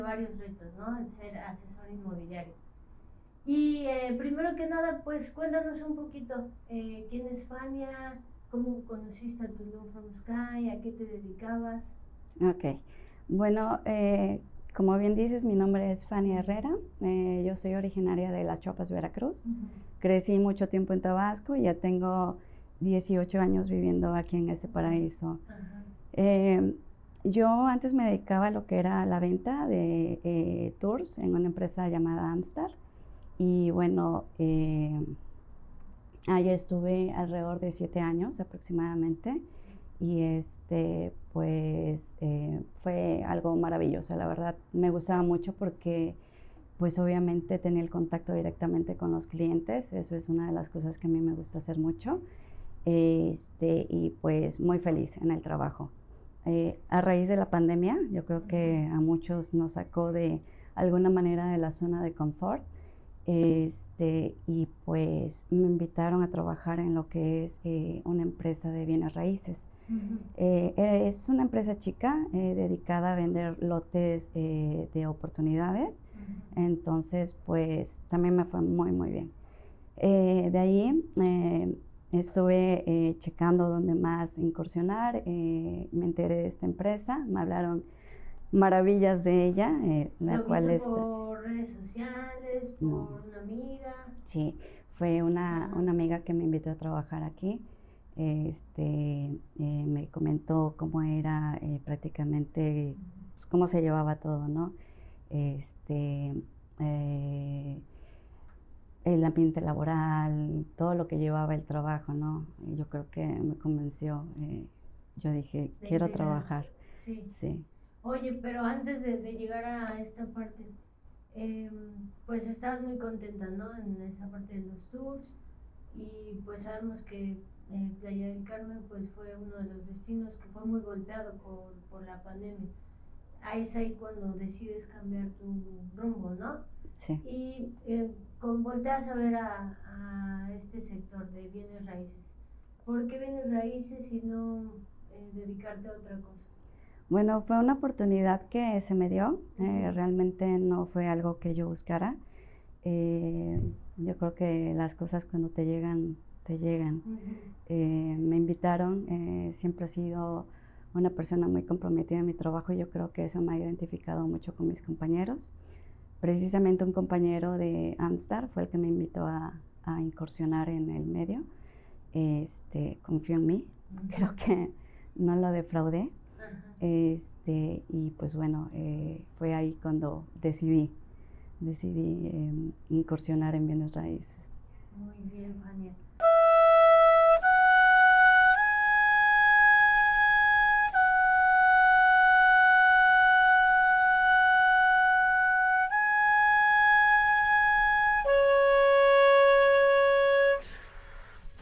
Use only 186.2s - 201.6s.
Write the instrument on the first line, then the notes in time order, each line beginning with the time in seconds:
clarinet
186.20 E5
187.41 F#5
188.55 G#5
190.92 F#5
195.90 G#5
198.25 C#5